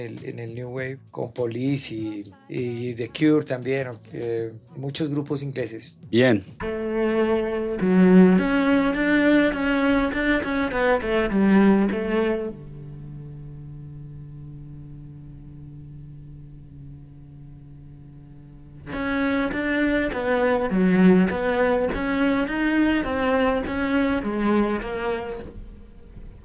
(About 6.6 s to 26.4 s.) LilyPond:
\new Staff \with { instrumentName = "cello" } { \time 4/4 \tempo 4 = 102 a2 fis4 cis'4 | d'4 cis'4 d'8 cis'8 b8 a8 | g4 a4 d2~ | d1~ |
d1~ | d4 cis'4 d'4 b4 | fis4 b4 cis'4 dis'4 | c'4 cis'4 gis4 ais4 | }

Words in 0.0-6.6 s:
el, en el New Wave con Police y, y The Cure también, muchos grupos ingleses. Bien,